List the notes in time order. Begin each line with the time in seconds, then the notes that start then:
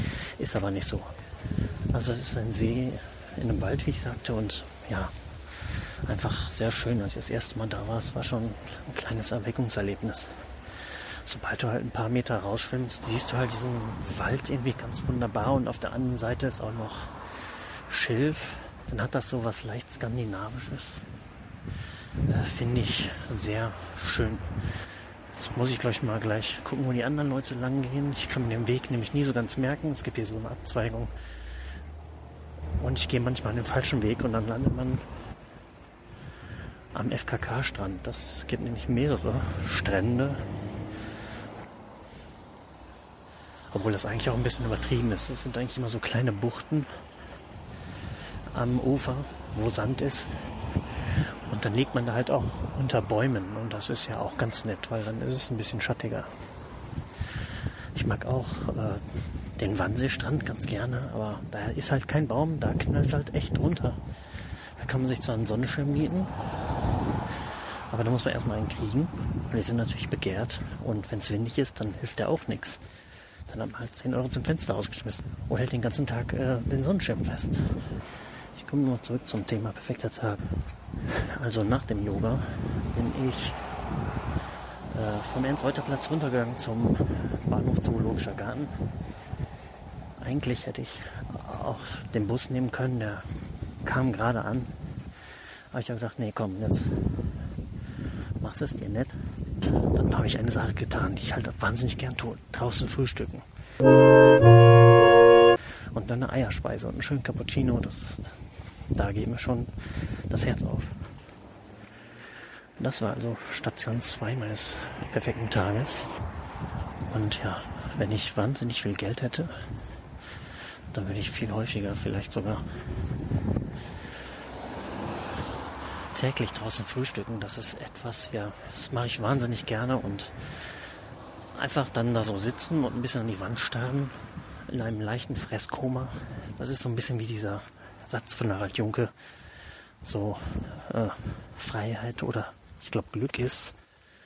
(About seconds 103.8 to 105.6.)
103.80 C3 D#4 A4 C5
104.39 A#2 F4 A#4 C#5
104.98 A#3